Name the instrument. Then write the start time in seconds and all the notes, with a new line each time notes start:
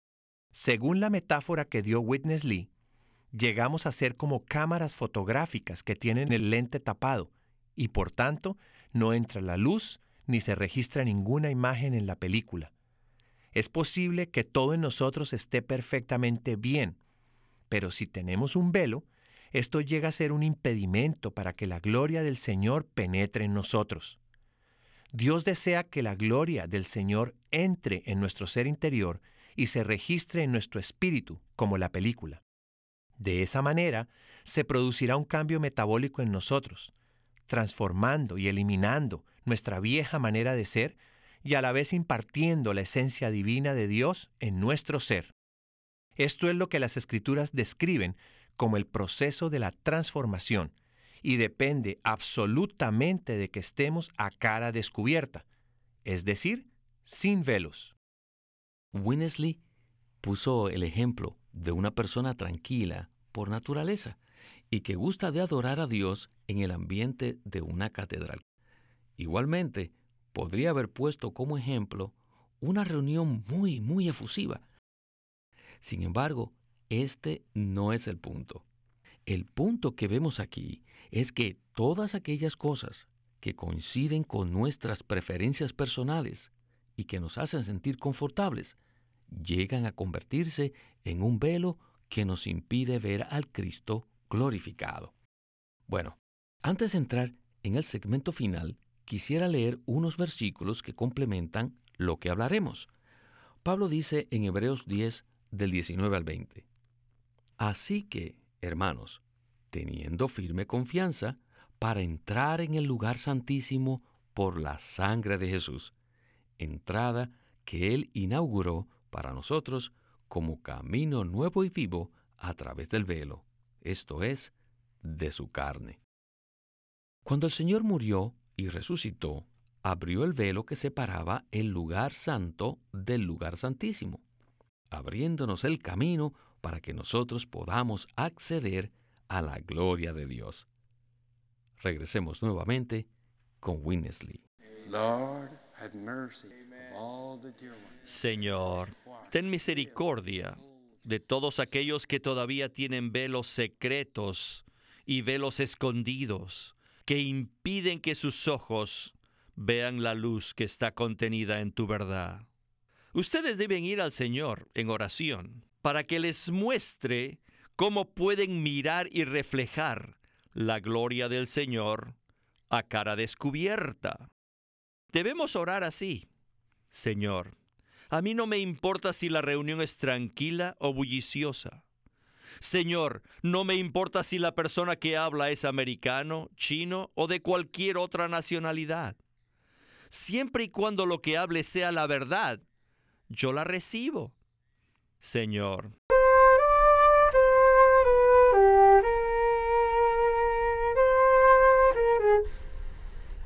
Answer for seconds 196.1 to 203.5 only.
flute
196.10 C5
196.58 D5
197.33 C5
198.04 B4
198.52 G4
199.02 A#4
200.95 C5
201.94 A#4
202.19 G#4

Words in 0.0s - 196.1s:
Según la metáfora que dio Witness Lee, llegamos a ser como cámaras fotográficas que tienen el lente tapado y por tanto no entra la luz ni se registra ninguna imagen en la película. Es posible que todo en nosotros esté perfectamente bien, pero si tenemos un velo, esto llega a ser un impedimento para que la gloria del Señor penetre en nosotros. Dios desea que la gloria del Señor entre en nuestro ser interior y se registre en nuestro espíritu, como la película. De esa manera, se producirá un cambio metabólico en nosotros, transformando y eliminando nuestra vieja manera de ser y a la vez impartiendo la esencia divina de Dios en nuestro ser. Esto es lo que las escrituras describen como el proceso de la transformación y depende absolutamente de que estemos a cara descubierta, es decir, sin velos. Winnesley puso el ejemplo de una persona tranquila por naturaleza y que gusta de adorar a Dios en el ambiente de una catedral. Igualmente, podría haber puesto como ejemplo una reunión muy, muy efusiva. Sin embargo, este no es el punto. El punto que vemos aquí es que todas aquellas cosas que coinciden con nuestras preferencias personales y que nos hacen sentir confortables, llegan a convertirse en un velo que nos impide ver al Cristo glorificado. Bueno, antes de entrar en el segmento final, quisiera leer unos versículos que complementan lo que hablaremos. Pablo dice en Hebreos 10 del 19 al 20, Así que, hermanos, teniendo firme confianza para entrar en el lugar santísimo por la sangre de Jesús, entrada que Él inauguró para nosotros como camino nuevo y vivo a través del velo, esto es, de su carne. Cuando el Señor murió y resucitó, abrió el velo que separaba el lugar santo del lugar santísimo, abriéndonos el camino para que nosotros podamos acceder a la gloria de Dios. Regresemos nuevamente con Winnesley. Señor, ten misericordia de todos aquellos que todavía tienen velos secretos y velos escondidos que impiden que sus ojos vean la luz que está contenida en tu verdad. Ustedes deben ir al Señor en oración para que les muestre cómo pueden mirar y reflejar la gloria del Señor a cara descubierta. Debemos orar así. Señor, a mí no me importa si la reunión es tranquila o bulliciosa. Señor, no me importa si la persona que habla es americano, chino o de cualquier otra nacionalidad. Siempre y cuando lo que hable sea la verdad, yo la recibo. Señor,